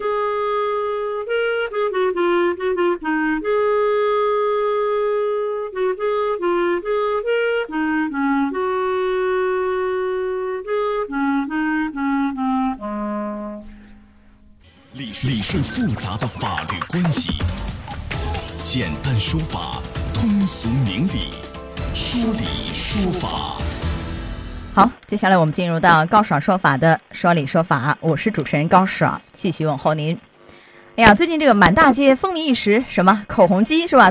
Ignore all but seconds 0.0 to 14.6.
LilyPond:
\new Staff \with { instrumentName = "clarinet" } { \time 4/4 \tempo 4 = 141 gis'2. ais'4 | gis'8 fis'8 f'4 fis'8 f'8 dis'4 | gis'1~ | gis'4. fis'8 gis'4 f'4 |
gis'4 ais'4 dis'4 cis'4 | fis'1~ | fis'4 gis'4 cis'4 dis'4 | cis'4 c'4 gis2 | }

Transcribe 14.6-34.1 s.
理顺复杂的法律关系，简单说法，通俗明理，说理说法。好，接下来我们进入到高爽说法的说理说法，我是主持人高爽，继续问候您。哎呀，最近这个满大街风靡一时，什么口红机是吧？